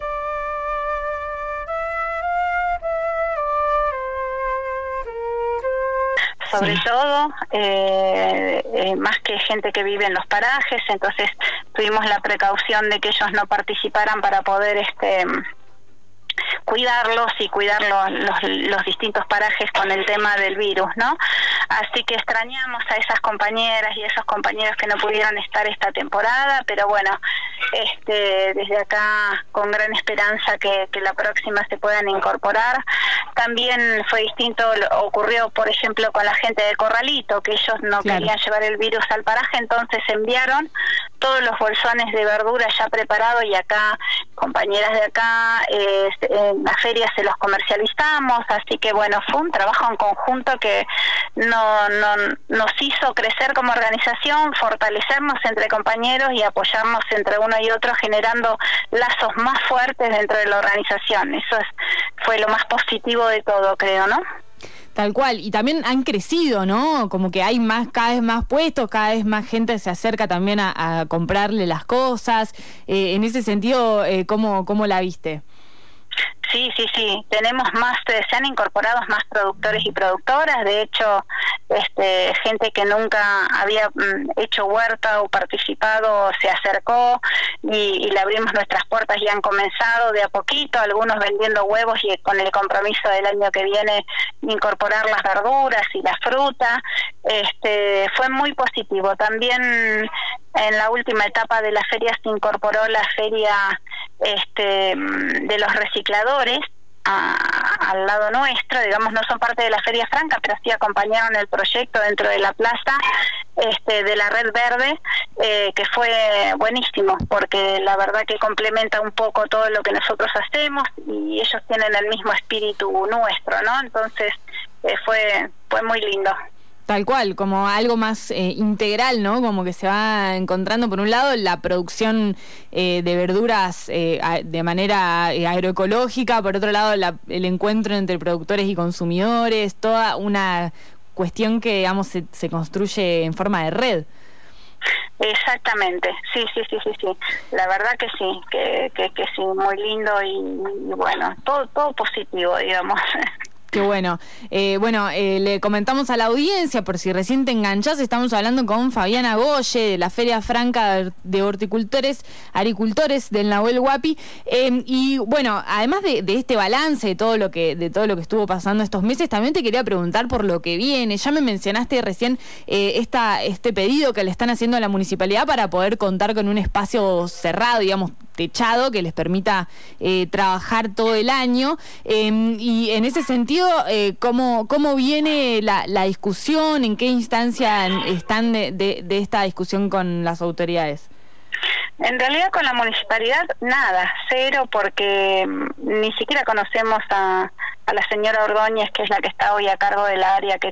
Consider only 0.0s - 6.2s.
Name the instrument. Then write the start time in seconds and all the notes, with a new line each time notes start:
flute
0.00 D5
1.66 E5
2.21 F5
2.81 E5
3.35 D5
3.91 C5
5.05 A#4
5.62 C5